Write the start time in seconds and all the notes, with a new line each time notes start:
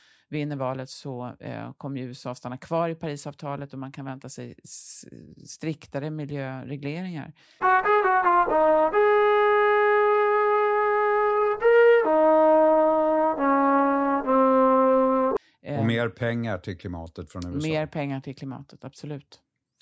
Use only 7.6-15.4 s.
7.62 F#4
7.84 G#4
8.03 F#4
8.24 F4
8.50 D#4
8.92 G#4
11.61 A#4
12.04 D#4
13.37 C#4
14.24 C4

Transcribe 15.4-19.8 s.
Och eh, mer pengar till klimatet från USA. Mer pengar till klimatet, absolut.